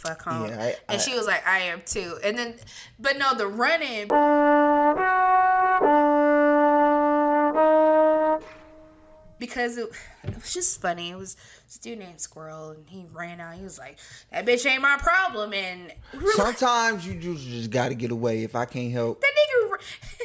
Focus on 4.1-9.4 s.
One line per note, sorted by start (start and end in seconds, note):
4.10 4.96 D4
4.96 5.82 F#4
5.83 7.54 D4
7.54 8.40 D#4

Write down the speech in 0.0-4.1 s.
fuck home. Yeah, I- and I- she was like, I am too. And then, but no, the running